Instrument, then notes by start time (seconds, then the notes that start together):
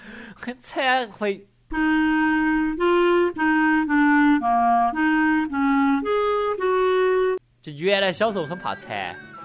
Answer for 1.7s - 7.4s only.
clarinet
1.71 D#4
2.77 F4
3.36 D#4
3.86 D4
4.40 A#3
4.93 D#4
5.49 C#4
6.02 G#4
6.57 F#4